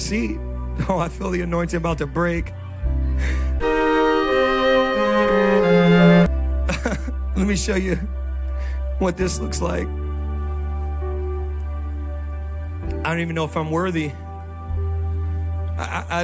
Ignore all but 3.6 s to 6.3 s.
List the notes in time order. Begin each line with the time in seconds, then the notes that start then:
3.60 D#4 G4 A#4 D#5
4.25 C4 C5
4.94 G#3 G#4
5.30 G3
5.62 F3 F5
5.97 D5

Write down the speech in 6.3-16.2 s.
Let me show you what this looks like. I don't even know if I'm worthy. I, I,